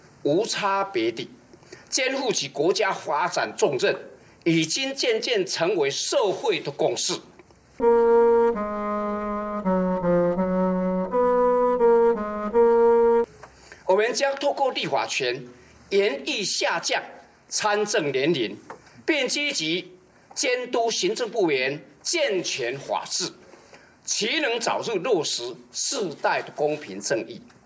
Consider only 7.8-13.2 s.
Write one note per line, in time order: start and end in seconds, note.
7.80 8.52 A#3
8.54 9.62 G#3
9.63 9.99 F#3
10.01 10.35 F3
10.35 11.08 F#3
11.10 11.78 B3
11.78 12.14 A#3
12.14 12.50 G#3
12.52 13.24 A#3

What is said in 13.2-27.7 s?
我们将透过立法权严厉下降参政年龄，并积极监督行政部门。健全法治，岂能早日落实世代的公平正义？